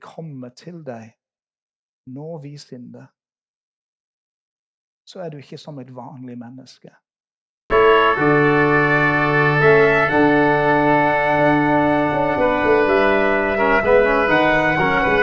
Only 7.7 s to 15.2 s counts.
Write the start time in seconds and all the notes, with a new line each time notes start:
7.70 A3 E4 A4 C#5
8.16 D3 F#4 D5
9.60 A3 C#4 E5
10.08 D3 D4 F#5
11.38 D4
12.12 C#4
12.37 B3 B4
12.64 A3
12.86 G3 E5
13.58 C#4 A#4
13.82 G#3 B3 B4
14.04 C#4
14.27 D#3 D#4 F#5
14.77 F#3 C#4 A#4
15.01 G#3 B4